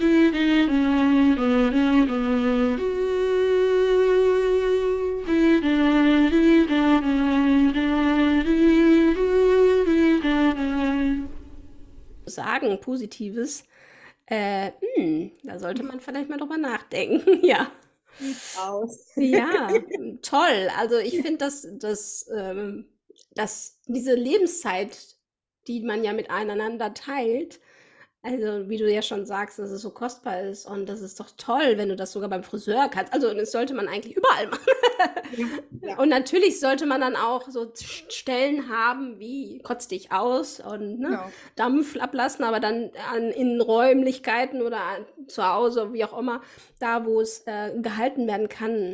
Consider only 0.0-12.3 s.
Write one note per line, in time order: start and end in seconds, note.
0.00 0.32 E4
0.32 0.67 D#4
0.67 1.37 C#4
1.37 1.71 B3
1.71 2.07 C#4
2.07 2.78 B3
2.78 5.25 F#4
5.27 5.62 E4
5.62 6.31 D4
6.31 6.66 E4
6.69 7.02 D4
7.02 7.72 C#4
7.74 8.44 D4
8.44 9.15 E4
9.15 9.85 F#4
9.85 10.21 E4
10.22 10.55 D4
10.55 11.26 C#4